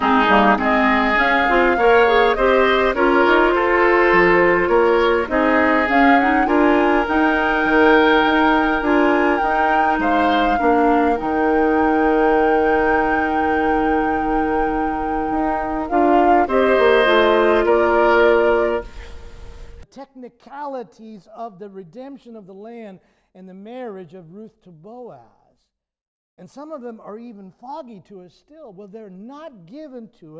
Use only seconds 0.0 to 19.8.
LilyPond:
<<
  \new Staff \with { instrumentName = "flute" } { \time 4/4 \tempo 4 = 102 gis'4 dis''4 f''2 | dis''4 cis''4 c''2 | cis''4 dis''4 f''8 fis''8 gis''4 | g''2. gis''4 |
g''4 f''2 g''4~ | g''1~ | g''2. f''4 | dis''2 d''2 | }
  \new Staff \with { instrumentName = "oboe" } { \time 4/4 dis'4 gis'2 cis''4 | c''4 ais'4 a'2 | ais'4 gis'2 ais'4~ | ais'1~ |
ais'4 c''4 ais'2~ | ais'1~ | ais'1 | c''2 ais'2 | }
  \new Staff \with { instrumentName = "clarinet" } { \time 4/4 c'8 ais8 c'4 cis'8 f'8 ais'8 gis'8 | g'4 f'2.~ | f'4 dis'4 cis'8 dis'8 f'4 | dis'2. f'4 |
dis'2 d'4 dis'4~ | dis'1~ | dis'2. f'4 | g'4 f'2. | }
  \new Staff \with { instrumentName = "bassoon" } { \time 4/4 gis8 g8 gis4 cis'8 c'8 ais4 | c'4 cis'8 dis'8 f'4 f4 | ais4 c'4 cis'4 d'4 | dis'4 dis4 dis'4 d'4 |
dis'4 gis4 ais4 dis4~ | dis1~ | dis2 dis'4 d'4 | c'8 ais8 a4 ais2 | }
>>